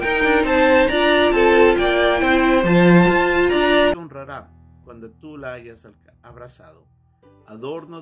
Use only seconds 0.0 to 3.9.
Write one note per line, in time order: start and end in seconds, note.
0.00 0.24 D#4
0.00 0.91 D#4
0.00 0.46 A#4
0.00 0.44 G5
0.24 0.43 D4
0.43 0.87 C4
0.43 0.89 C5
0.43 0.88 A5
0.88 1.32 D4
0.88 2.18 F4
0.88 1.33 D5
0.88 1.31 A#5
1.32 1.75 C4
1.32 1.77 A4
1.32 1.75 A5
1.76 2.21 A#3
1.76 2.20 D5
1.76 2.64 G5
2.18 2.63 C4
2.18 2.61 E4
2.18 3.49 C5
2.63 3.07 F3
2.63 3.94 F4
2.63 3.48 A5
3.08 3.52 F4
3.48 3.94 D4
3.48 3.93 D5
3.48 3.92 A#5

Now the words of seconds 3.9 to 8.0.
honrará cuando tú la hayas abrazado. Adorno